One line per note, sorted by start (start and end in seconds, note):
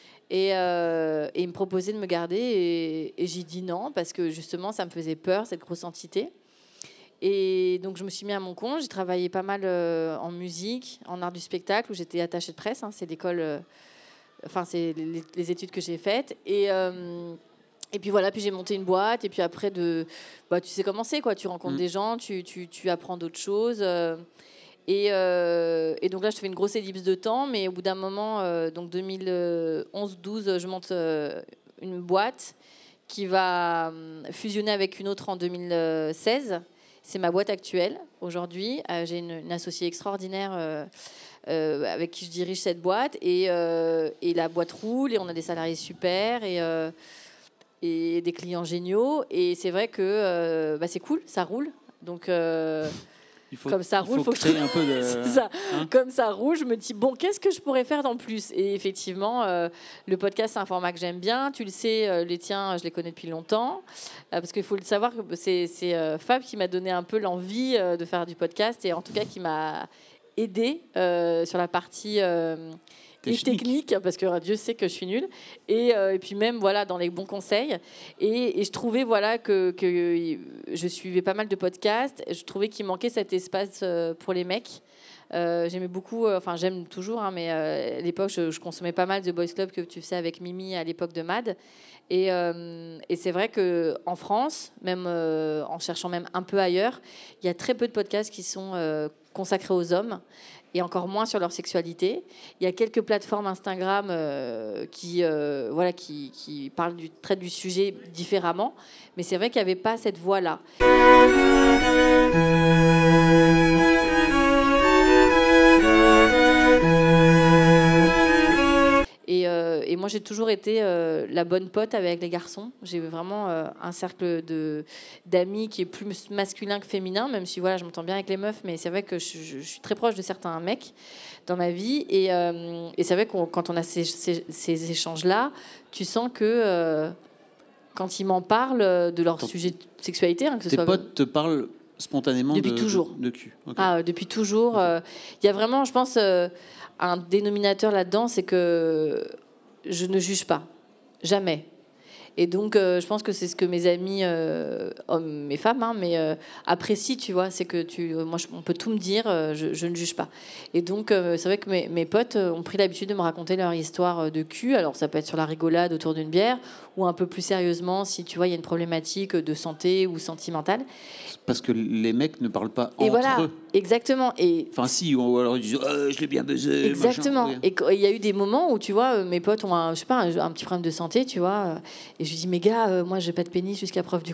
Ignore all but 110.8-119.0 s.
110.80 111.30 B3
110.80 111.31 D#4
110.80 111.80 F#4
110.80 111.27 B4
111.27 111.80 A#3
111.27 111.80 C#4
111.27 112.27 F#5
111.80 112.31 B3
111.80 112.30 D#4
111.80 114.30 B4
112.31 113.78 E3
112.31 114.80 E4
112.31 114.81 G#5
113.78 114.03 E4
114.07 114.29 D#4
114.29 114.79 C#4
114.29 115.05 C#5
114.79 115.29 D#4
114.79 115.30 F#4
114.79 115.30 A5
115.06 115.81 B4
115.29 115.79 E4
115.29 116.31 E4
115.29 115.79 G#5
115.79 116.29 A3
115.79 116.29 C#5
115.79 116.79 F#5
116.29 116.79 B3
116.29 116.79 D#4
116.29 118.54 B4
116.79 118.06 E3
116.79 119.04 E4
116.79 119.05 G#5
118.06 118.26 E4
118.26 118.51 D#4
118.54 119.04 C#4
118.54 119.05 C#5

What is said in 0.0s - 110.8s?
Et, euh, et ils me proposaient de me garder. Et, et j'ai dit non, parce que justement, ça me faisait peur, cette grosse entité. Et donc, je me suis mis à mon compte. J'ai travaillé pas mal euh, en musique, en art du spectacle, où j'étais attachée de presse. hein. c'est l'école, euh, enfin, c'est les, les études que j'ai faites. Et. euh, et puis voilà, puis j'ai monté une boîte, et puis après, de, bah, tu sais comment c'est, quoi. Tu rencontres Mm. des gens, tu, tu, tu apprends d'autres choses. euh, et, euh, et donc là, je fais une grosse ellipse de temps, mais au bout d'un moment, euh, donc 2011-12, je monte euh, une boîte qui va fusionner avec une autre en 2016. C'est ma boîte actuelle aujourd'hui. Euh, J'ai une, associée extraordinaire euh, euh, avec qui je dirige cette boîte. Et, et la boîte roule et on a des salariés super et, et des clients géniaux. Et c'est vrai que bah, c'est cool, ça roule. Donc, Il faut, Comme ça il roule, faut que un peu de. c'est ça. hein Comme ça roule, je me dis, bon, qu'est-ce que je pourrais faire en plus? Et effectivement, euh, le podcast, c'est un format que j'aime bien. Tu le sais, euh, les tiens, je les connais depuis longtemps. Euh, parce qu'il faut le savoir, que c'est Fab qui m'a donné un peu l'envie de faire du podcast et en tout cas qui m'a aidé sur la partie Technique. technique, parce que Dieu sait que je suis nulle. Et, euh, et puis même, voilà, dans les bons conseils. Et, et je trouvais, voilà, que, que je suivais pas mal de podcasts. Je trouvais qu'il manquait cet espace euh, pour les mecs. Euh, J'aimais beaucoup, euh, enfin j'aime toujours, hein, mais euh, à l'époque je, je consommais pas mal de Boys Club que tu faisais avec Mimi à l'époque de Mad. Et, et c'est vrai que en France, même en cherchant même un peu ailleurs, il y a très peu de podcasts qui sont consacrés aux hommes et encore moins sur leur sexualité. Il y a quelques plateformes Instagram euh, qui, euh, voilà, qui, parlent du, traitent du sujet différemment, mais c'est vrai qu'il n'y avait pas cette voix-là.